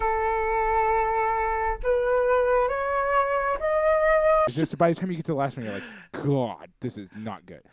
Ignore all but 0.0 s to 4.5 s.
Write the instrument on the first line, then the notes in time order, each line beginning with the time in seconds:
flute
0.00 A4
1.83 B4
2.68 C#5
3.59 D#5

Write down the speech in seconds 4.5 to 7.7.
It's just by the time you get to the last one, you're like, God, this is not good.